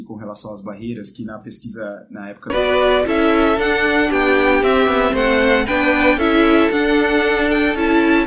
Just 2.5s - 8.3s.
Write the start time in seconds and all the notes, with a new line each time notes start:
2.50 B3 F#4 B4 D5
3.05 C#4 E4 A4 E5
3.57 D4 F#5
4.09 B3 G4 G5
4.62 C4 E5
4.86 B3
5.12 A3 C5 F#5
5.66 B3 D4 B4 G5
6.16 C#4 E4 A4 E5
6.70 D4 F#5
7.50 G5
7.74 C#4 E4 A5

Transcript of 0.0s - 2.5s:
com relação às barreiras, que na pesquisa na época